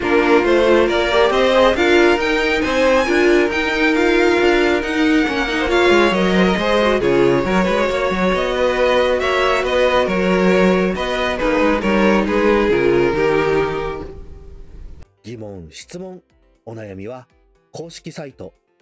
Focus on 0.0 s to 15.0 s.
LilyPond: <<
  \new Staff \with { instrumentName = "violin" } { \time 4/4 \tempo 4 = 137 ais'4 c''4 d''4 dis''4 | f''4 g''4 gis''2 | g''4 f''2 fis''4~ | fis''4 f''4 dis''2 |
cis''2. dis''4~ | dis''4 e''4 dis''4 cis''4~ | cis''4 dis''4 b'4 cis''4 | b'4 ais'2. | }
  \new Staff \with { instrumentName = "violin" } { \time 4/4 f'2 ais'4 c''4 | ais'2 c''4 ais'4~ | ais'1~ | ais'8. c''16 cis''4. c''16 ais'16 c''4 |
gis'4 ais'8 b'8 cis''4. b'8~ | b'4 cis''4 b'4 ais'4~ | ais'4 b'4 dis'4 ais'4 | gis'2 g'2 | }
  \new Staff \with { instrumentName = "viola" } { \time 4/4 d'4 f'4. g'4 gis'8 | f'4 dis'2 f'4 | dis'4 f'2 dis'4 | cis'8 dis'8 f'4 ais'4 gis'8 fis'8 |
f'4 fis'2.~ | fis'1~ | fis'2 gis'4 dis'4~ | dis'4 f'4 dis'2 | }
  \new Staff \with { instrumentName = "cello" } { \time 4/4 ais4 a4 ais4 c'4 | d'4 dis'4 c'4 d'4 | dis'2 d'4 dis'4 | ais4. gis8 fis4 gis4 |
cis4 fis8 gis8 ais8 fis8 b4~ | b4 ais4 b4 fis4~ | fis4 b4 ais8 gis8 g4 | gis4 cis4 dis2 | }
>>